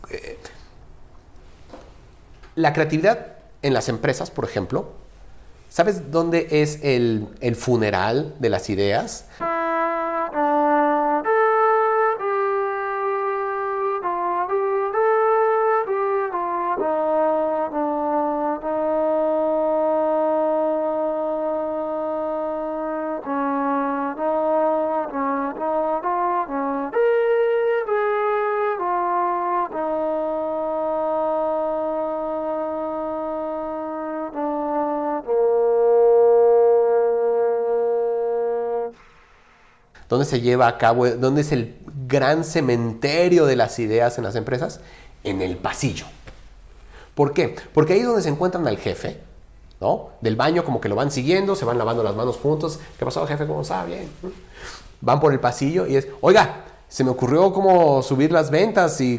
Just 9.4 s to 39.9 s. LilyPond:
\new Staff \with { instrumentName = "trombone" } { \time 4/4 \tempo 4 = 65 e'4 d'4 a'4 g'4~ | g'4 f'8 g'8 a'4 g'8 f'8 | dis'4 d'4 dis'2~ | dis'2. cis'4 |
dis'4 cis'8 dis'8 f'8 cis'8 ais'4 | gis'4 f'4 dis'2~ | dis'2. d'4 | ais1 | }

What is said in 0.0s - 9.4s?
Eh, la creatividad en las empresas, por ejemplo, ¿sabes dónde es el, el funeral de las ideas?